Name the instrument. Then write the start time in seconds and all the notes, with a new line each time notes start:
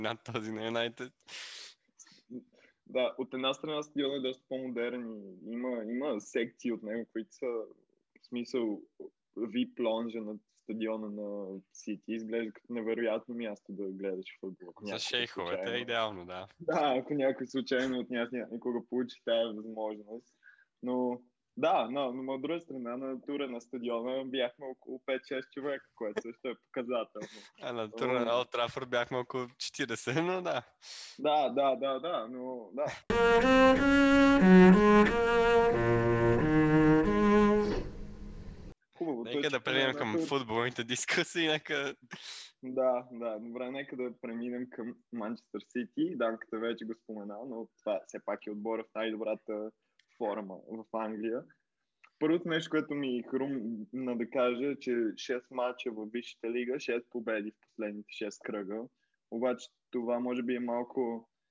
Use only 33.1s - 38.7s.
cello
33.10 A#3
33.42 C4
33.79 C#4
34.40 F#3
34.73 G#3
35.08 A#3
35.73 A#2
36.39 D#3
37.04 G#3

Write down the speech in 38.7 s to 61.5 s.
Хубаво. Нека да преминем към футболните дискусии. Нека... Да, да, добре, нека да преминем към Манчестър Сити. Данката вече го споменал, но това все пак е отбора в най-добрата форма в Англия. Първото нещо, което ми хрумна да кажа е, че 6 мача в Висшата лига, 6 победи в последните 6 кръга. Обаче това може би е малко